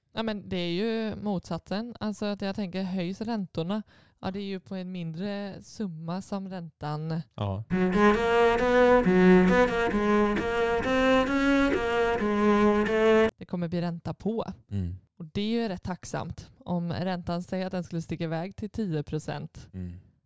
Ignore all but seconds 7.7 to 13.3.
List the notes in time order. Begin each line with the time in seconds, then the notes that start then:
7.71 F#3
7.93 G#3
8.14 A#3
8.59 B3
9.04 F#3
9.48 B3
9.68 A#3
9.91 G#3
10.38 A#3
10.84 C4
11.27 C#4
11.74 A#3
12.19 G#3
12.87 A3